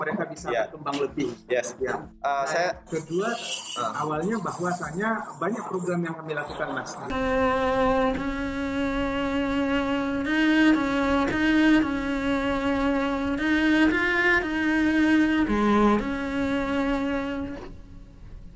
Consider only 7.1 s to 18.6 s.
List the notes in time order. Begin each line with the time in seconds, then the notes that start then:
7.10 C4
8.17 C#4
10.25 D#4
10.75 C#4
11.30 D#4
11.82 C#4
13.38 D#4
13.90 F4
14.41 D#4
15.47 G#3
15.99 C#4